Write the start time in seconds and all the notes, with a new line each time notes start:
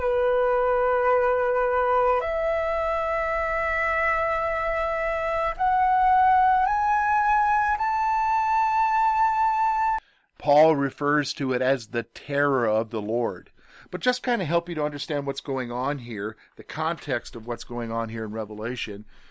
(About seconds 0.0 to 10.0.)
0.00 B4
2.21 E5
5.57 F#5
6.66 G#5
7.78 A5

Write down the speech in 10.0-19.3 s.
Paul refers to it as the terror of the Lord. But just kind of help you to understand what's going on here, the context of what's going on here in Revelation.